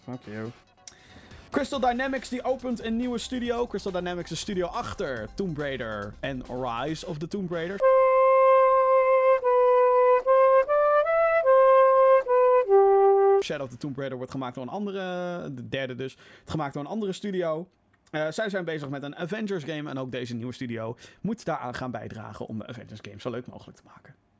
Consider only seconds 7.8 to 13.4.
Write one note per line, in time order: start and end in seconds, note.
7.80 9.40 C5
9.41 10.21 B4
10.24 10.64 C5
10.66 11.03 D5
11.03 11.43 E5
11.43 12.23 C5
12.25 12.64 B4
12.64 13.42 G4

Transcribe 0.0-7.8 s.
Fuck you. Crystal Dynamics die opent een nieuwe studio. Crystal Dynamics is studio achter Tomb Raider en Rise of the Tomb Raider.